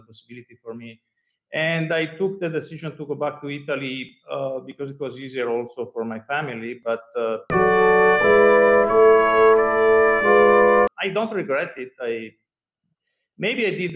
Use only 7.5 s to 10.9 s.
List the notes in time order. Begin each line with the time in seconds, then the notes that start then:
7.50 F#3 F#4 A4 D5
8.20 G#3 E4 B4
8.88 A3 A4 C#5
9.56 D5
10.22 G#3 F4 B4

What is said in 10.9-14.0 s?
I don't regret it. I maybe I did